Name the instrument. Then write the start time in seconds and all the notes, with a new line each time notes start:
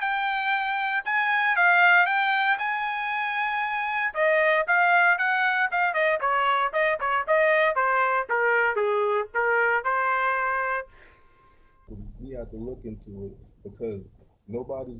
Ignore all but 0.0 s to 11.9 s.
trumpet
0.00 G5
1.04 G#5
1.56 F5
2.06 G5
2.58 G#5
4.14 D#5
4.67 F5
5.18 F#5
5.71 F5
5.93 D#5
6.20 C#5
6.73 D#5
7.00 C#5
7.27 D#5
7.75 C5
8.29 A#4
8.75 G#4
9.34 A#4
9.84 C5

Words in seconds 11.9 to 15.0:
to we have to look into it because nobody's